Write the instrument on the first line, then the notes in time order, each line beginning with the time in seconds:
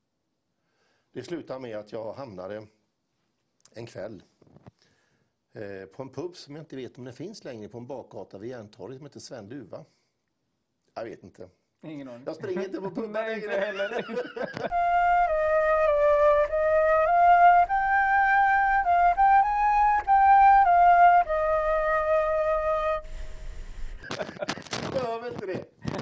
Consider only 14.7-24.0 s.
flute
14.70 F5
15.27 D#5
15.87 D5
16.48 D#5
17.06 F5
17.68 G5
18.84 F5
19.16 G5
19.42 G#5
20.06 G5
20.64 F5
21.25 D#5